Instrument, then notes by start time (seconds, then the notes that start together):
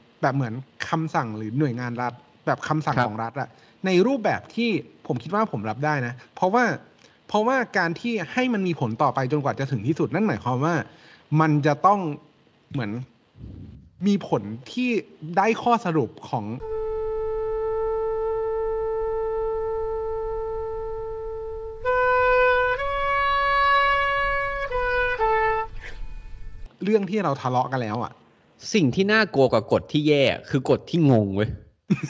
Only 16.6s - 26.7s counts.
oboe
16.60 A4
21.84 B4
22.77 C#5
24.70 B4
25.18 A4